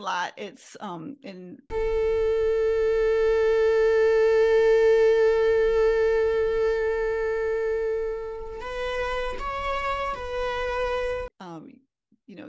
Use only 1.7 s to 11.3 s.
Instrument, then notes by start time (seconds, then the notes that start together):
viola
1.70 A4
8.61 B4
9.39 C#5
10.14 B4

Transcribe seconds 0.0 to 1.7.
lot. It's um in